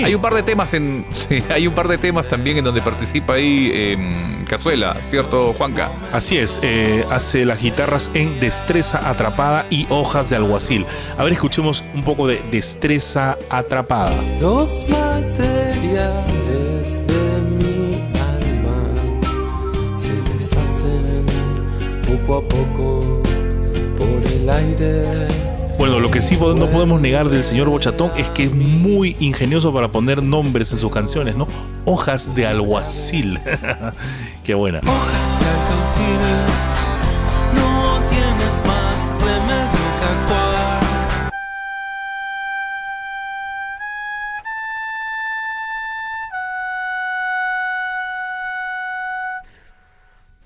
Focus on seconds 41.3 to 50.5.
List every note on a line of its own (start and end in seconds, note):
41.30 43.78 G5
43.78 44.40 G#5
44.44 46.30 A5
46.30 49.43 F#5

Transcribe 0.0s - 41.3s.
Hay un par de temas en. sí, hay un par de temas también en donde participa ahí em, Cazuela, ¿cierto, Juanca? Así es, eh, hace las guitarras en Destreza Atrapada y Hojas de Alguacil. A ver, escuchemos un poco de Destreza Atrapada. Los materiales poco a poco por el aire. Bueno, lo que sí no podemos negar del señor Bochatón es que es muy ingenioso para poner nombres en sus canciones, ¿no? Hojas de Alguacil. Qué buena. Hojas de alcaucil,